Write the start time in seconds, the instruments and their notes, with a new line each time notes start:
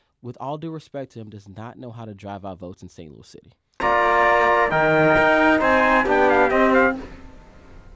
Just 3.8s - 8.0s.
3.80 cello A#3, trombone F4, trumpet D5 A#5
4.70 cello D#3, trombone D#4, trumpet A#4 G5
5.17 cello D#4
5.59 cello C4, trumpet C5 G#5
6.04 cello B3, trombone D4, trumpet G4 G5
6.29 trumpet F5
6.50 trombone C4, cello C4, trumpet D#5
6.73 trumpet F5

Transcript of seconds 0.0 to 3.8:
with all due respect to him, does not know how to drive out votes in St. Louis City.